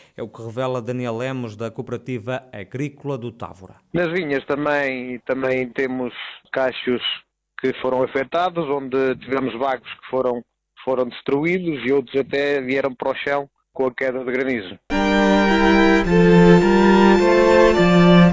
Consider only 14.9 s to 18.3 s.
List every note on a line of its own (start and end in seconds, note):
14.90 16.04 G3
14.90 15.47 D4
14.90 16.04 A#4
14.90 16.03 G5
15.49 16.05 E4
16.04 16.61 F3
16.04 18.32 F4
16.04 16.61 A4
16.04 18.32 A5
16.61 17.19 G3
16.61 17.18 A#4
17.18 17.76 A3
17.18 17.73 C5
17.73 18.32 F3
17.73 18.30 D5